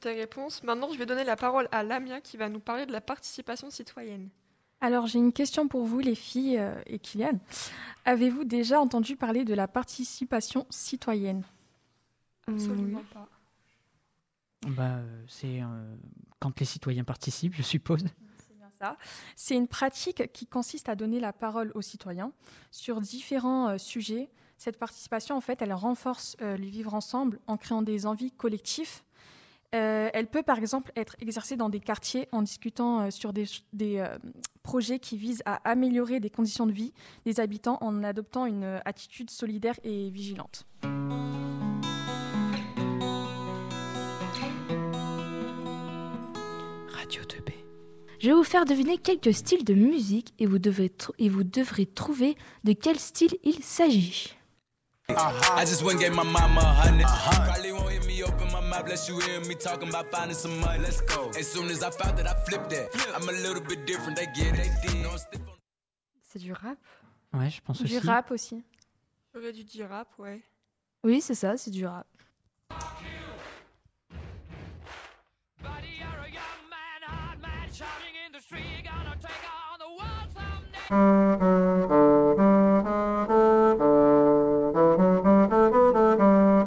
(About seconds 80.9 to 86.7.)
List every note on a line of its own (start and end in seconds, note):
80.90 81.37 G3
81.39 81.87 F#3
81.88 82.36 D3
82.36 82.83 G3
82.83 83.27 G#3
83.27 83.75 A3
83.78 84.73 D3
84.73 84.96 E3
84.96 85.20 F#3
85.23 85.47 G3
85.49 85.70 A3
85.70 85.92 B3
85.92 86.16 A3
86.17 86.65 G3